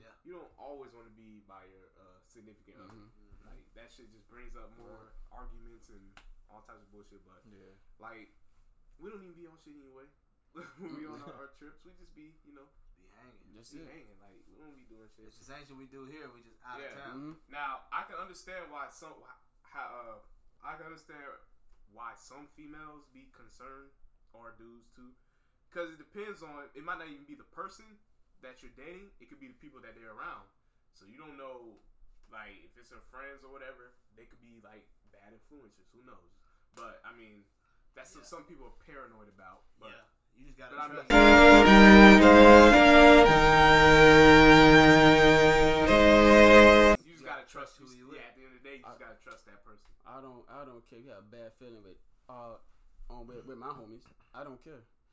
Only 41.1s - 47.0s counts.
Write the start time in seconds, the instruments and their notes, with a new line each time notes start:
41.10 cello G#3, viola D4, violin A#4 F5
41.38 cello A#3
41.51 cello G#3
41.65 cello G3, viola D#4, violin G5
42.19 cello G#3, violin C5 F5
42.71 cello A#3, viola D4, violin A#4
43.25 cello D#3, viola D#4, violin G5
45.86 cello G#3, violin C5 D#5